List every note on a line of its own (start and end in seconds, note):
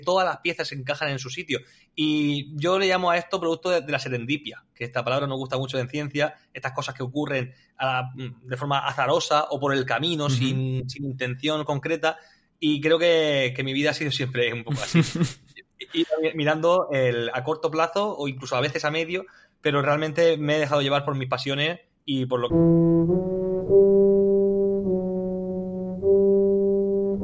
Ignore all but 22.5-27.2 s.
22.50 23.07 E3
23.07 23.66 F#3
23.68 24.83 G3
24.83 26.01 F#3
26.01 27.18 G3